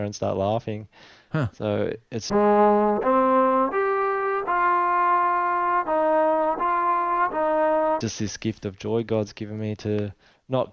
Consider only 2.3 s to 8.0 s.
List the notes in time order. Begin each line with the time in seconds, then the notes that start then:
2.30 G#3
3.02 C4
3.71 G4
4.46 F4
5.86 D#4
6.59 F4
7.31 D#4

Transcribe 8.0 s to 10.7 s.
just this gift of joy God's given me to not